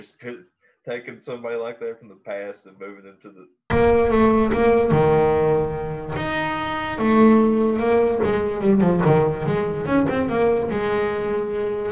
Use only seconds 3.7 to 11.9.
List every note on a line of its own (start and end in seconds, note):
3.70 4.10 A#3
4.10 4.51 A3
4.52 4.91 A#3
4.91 6.14 D#3
6.16 6.98 D#4
6.98 7.79 A3
7.79 8.20 A#3
8.23 8.61 G#3
8.61 8.80 G3
8.80 9.01 F3
9.05 9.46 D#3
9.46 9.86 G#3
9.86 10.06 C#4
10.09 10.29 C4
10.29 10.70 A#3
10.70 11.91 G#3